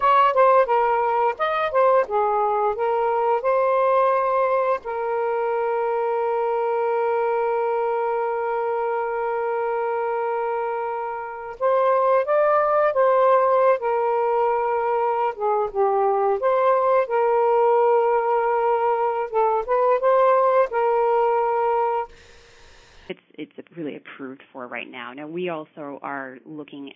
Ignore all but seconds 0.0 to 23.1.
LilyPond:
\new Staff \with { instrumentName = "saxophone" } { \time 4/4 \tempo 4 = 87 cis''8 c''8 ais'4 dis''8 c''8 gis'4 | ais'4 c''2 ais'4~ | ais'1~ | ais'1~ |
ais'8. c''4 d''4 c''4~ c''16 | ais'2~ ais'16 gis'8 g'4 c''16~ | c''8. ais'2.~ ais'16 | a'8 b'8 c''4 ais'2 | }